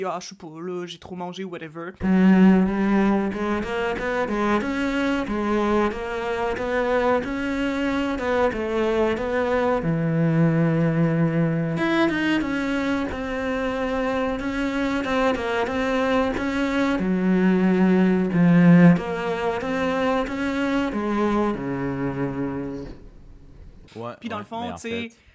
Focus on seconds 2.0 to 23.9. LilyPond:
\new Staff \with { instrumentName = "cello" } { \time 4/4 \tempo 4 = 92 fis4 g4 gis8 ais8 b8 gis8 | cis'4 gis4 ais4 b4 | cis'4. b8 a4 b4 | e2. e'8 dis'8 |
cis'4 c'2 cis'4 | c'8 ais8 c'4 cis'4 fis4~ | fis4 f4 ais4 c'4 | cis'4 gis4 cis2 | }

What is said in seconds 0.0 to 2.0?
ah, je sais pas, là, j'ai trop mangé ou whatever.